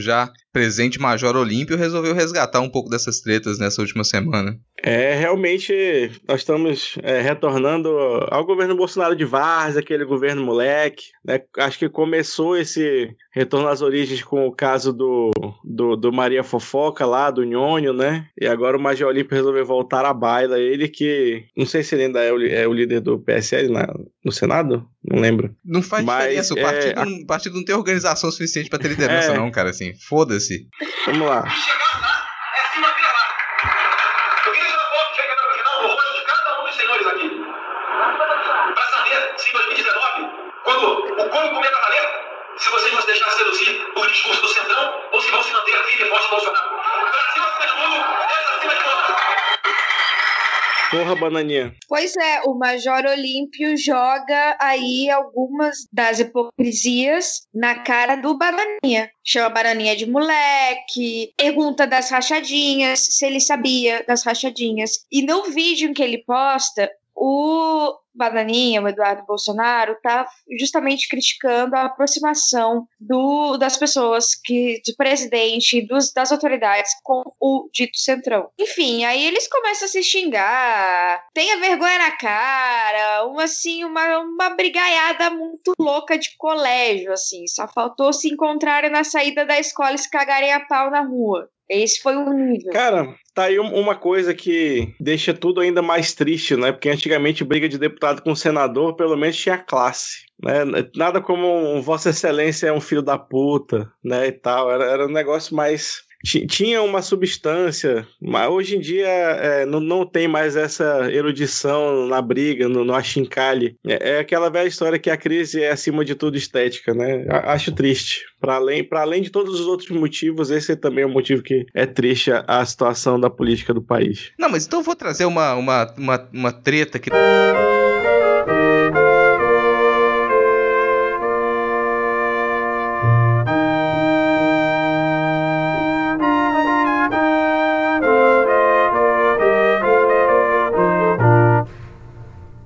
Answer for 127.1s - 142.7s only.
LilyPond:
<<
  \new Staff \with { instrumentName = "trumpet" } { \time 4/4 \tempo 4 = 132 g''4 f''2 dis''4 | f''4 d''2 c''4~ | c''4 d''2.~ | d''2 g''2~ |
g''1 | ais''4. gis''8 g''2 | f''4 dis''4 d''4 dis''4 | f''8 dis''8 d''4 c''4 ais'4 | }
  \new Staff \with { instrumentName = "horn" } { \time 4/4 dis''4. c''8 d''4 ais'4 | c''4 ais'2 c''4~ | c''4 ais'2.~ | ais'1~ |
ais'1~ | ais'1 | c''2 ais'2 | c''4. ais'4 a'8 f'4 | }
  \new Staff \with { instrumentName = "trombone" } { \time 4/4 ais'4 c''4 ais'8 gis'8 g'4 | f'1~ | f'1~ | f'2 dis'2~ |
dis'1 | f'8. dis'16 f'4 dis'2 | c'4 f'2 g'4 | f'2 dis'4 d'4 | }
  \new Staff \with { instrumentName = "tuba" } { \time 4/4 g4 gis4 ais4 dis4 | a4 ais2 a4~ | a4 ais2.~ | ais4 ais,4 dis4 dis'4 |
dis2. dis'4 | d'2 dis'2 | a2 ais4 g4 | a4 ais4 f4 ais,4 | }
>>